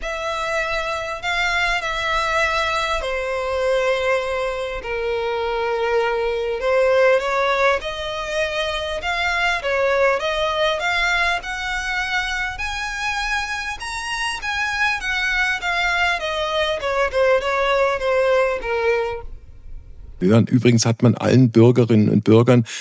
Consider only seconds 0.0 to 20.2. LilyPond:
\new Staff \with { instrumentName = "violin" } { \time 4/4 \tempo 4 = 100 e''2 f''4 e''4~ | e''4 c''2. | ais'2. c''4 | cis''4 dis''2 f''4 |
cis''4 dis''4 f''4 fis''4~ | fis''4 gis''2 ais''4 | gis''4 fis''4 f''4 dis''4 | cis''8 c''8 cis''4 c''4 ais'4 | }